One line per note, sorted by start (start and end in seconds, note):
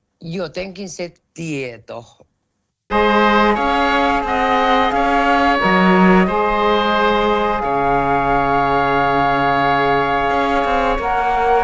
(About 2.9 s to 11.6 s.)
2.90 3.57 G#3
2.90 5.58 G#4
2.90 3.54 C5
2.90 3.56 D#5
3.54 4.23 C#4
3.54 4.21 C#5
3.54 4.23 F5
4.23 4.91 C4
4.23 4.94 D#5
4.23 4.90 F#5
4.90 5.59 C#4
4.90 6.27 C#5
4.90 5.57 F5
5.58 6.27 F#3
5.58 6.26 A#4
5.58 7.59 D#5
6.26 7.62 G#3
6.26 10.98 G#4
6.26 7.62 C5
7.59 10.30 C#3
7.59 11.64 C#5
7.59 10.96 F5
10.30 10.64 C#4
10.64 10.98 C4
10.98 11.64 A#3
10.98 11.64 A#4
10.98 11.64 F#5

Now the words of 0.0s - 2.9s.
jotenkin se tieto,